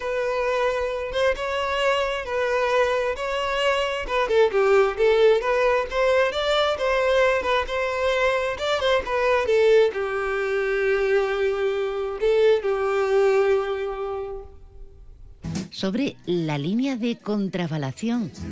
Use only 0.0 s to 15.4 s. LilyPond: \new Staff \with { instrumentName = "violin" } { \time 4/4 \tempo 4 = 133 b'2~ b'8 c''8 cis''4~ | cis''4 b'2 cis''4~ | cis''4 b'8 a'8 g'4 a'4 | b'4 c''4 d''4 c''4~ |
c''8 b'8 c''2 d''8 c''8 | b'4 a'4 g'2~ | g'2. a'4 | g'1 | }